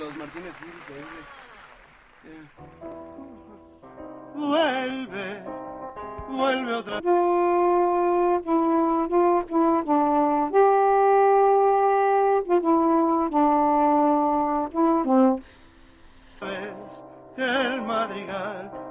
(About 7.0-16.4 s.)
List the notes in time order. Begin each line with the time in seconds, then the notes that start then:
7.00 F4
8.42 E4
9.07 F4
9.48 E4
9.83 D4
10.50 G4
12.44 F4
12.60 E4
13.29 D4
14.71 E4
15.05 C4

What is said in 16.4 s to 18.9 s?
vez, que el madrigal